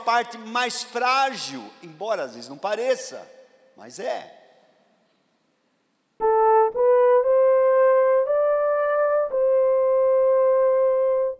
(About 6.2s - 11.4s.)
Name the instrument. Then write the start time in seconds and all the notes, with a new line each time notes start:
horn
6.20 A4
6.75 B4
7.23 C5
8.26 D5
9.30 C5